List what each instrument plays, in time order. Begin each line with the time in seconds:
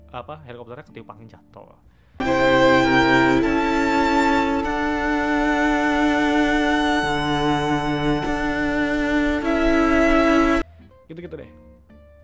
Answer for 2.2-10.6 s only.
2.20 cello C3, viola E4, violin C5 G5
2.84 violin A#4
3.41 cello C#4, violin A4 A5
4.63 cello D4, viola D4, violin F#5
7.02 cello D3
8.24 cello D4
9.41 cello C#4, viola E4, violin E5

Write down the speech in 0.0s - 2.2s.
apa helikopternya ketiup angin jatuh.